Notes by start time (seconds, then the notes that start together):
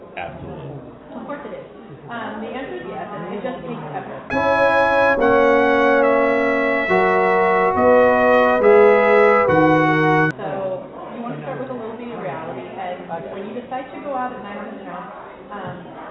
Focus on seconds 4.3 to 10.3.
4.30 C#4 E4 C#5 G#5
5.18 A#3 C#4 F#5
6.02 E5
6.88 F#3 F#4 A#4
7.74 B3 B4 D#5
8.59 G#3 G#4 E5
9.47 D#3 F#4 F#5
9.87 A#4